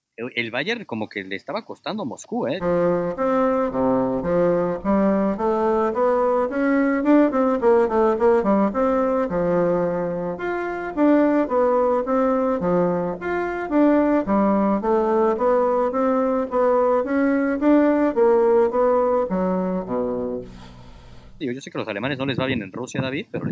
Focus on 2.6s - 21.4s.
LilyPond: \new Staff \with { instrumentName = "bassoon" } { \time 4/4 \tempo 4 = 108 f4 c'4 c4 f4 | g4 a4 b4 cis'4 | d'8 c'8 ais8 a8 ais8 g8 c'4 | f2 f'4 d'4 |
b4 c'4 f4 f'4 | d'4 g4 a4 b4 | c'4 b4 cis'4 d'4 | ais4 b4 fis4 b,4 | }